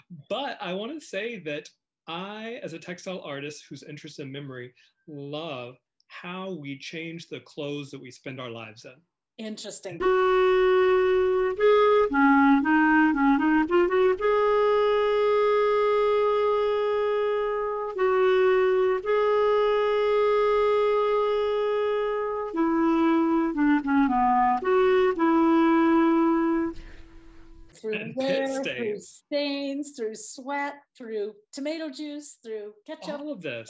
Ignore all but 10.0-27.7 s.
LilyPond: \new Staff \with { instrumentName = "clarinet" } { \time 4/4 \tempo 4 = 115 fis'2. gis'4 | cis'4 dis'4 cis'8 dis'8 f'8 fis'8 | gis'1~ | gis'2.~ gis'16 fis'8.~ |
fis'4~ fis'16 gis'2~ gis'8.~ | gis'1 | e'2 d'8 cis'8 b4 | fis'4 e'2. | }